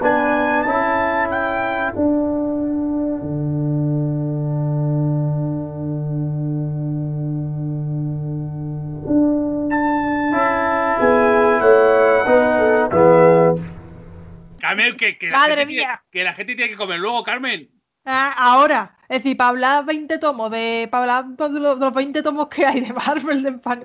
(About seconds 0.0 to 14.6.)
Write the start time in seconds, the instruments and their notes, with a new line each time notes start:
0.00 tuba B3, trombone D4, horn B4, trumpet G#5
0.62 tuba C#4, trombone E4, horn A4, trumpet A5
1.30 trumpet G5
1.92 trombone D4, tuba D4, trumpet F#5
3.21 tuba D3
9.06 tuba D4
9.70 trumpet A5
10.31 tuba C#4, trombone E4
10.98 tuba B3, horn G#4, trumpet G#5
11.60 tuba A3, horn C#5, trumpet F#5
12.26 tuba B3, trombone D#4, horn B4
12.57 horn A4
12.90 tuba E3, trombone B3, horn G#4, trumpet E5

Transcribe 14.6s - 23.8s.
Carmen, que, que la Madre gente tiene- mía. que la gente tiene que comer luego, Carmen. Ah, ahora, es decir, para hablar 20 tomos de. Para hablar de los, de los 20 tomos que hay de Marvel de Panini.